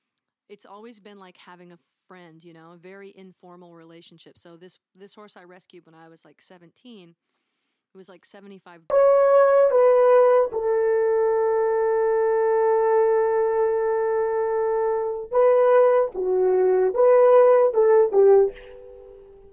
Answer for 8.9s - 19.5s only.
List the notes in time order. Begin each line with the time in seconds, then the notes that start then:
8.90 C#5
9.70 B4
10.52 A4
15.31 B4
16.14 F#4
16.94 B4
17.73 A4
18.12 G4